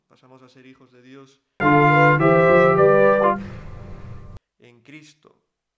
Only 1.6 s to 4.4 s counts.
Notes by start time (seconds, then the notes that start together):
1.60 D3 F4 A4 F5
1.89 B4
2.17 E3 G4 C5 E5
2.48 F3
2.76 G3 B4 D5
3.22 F4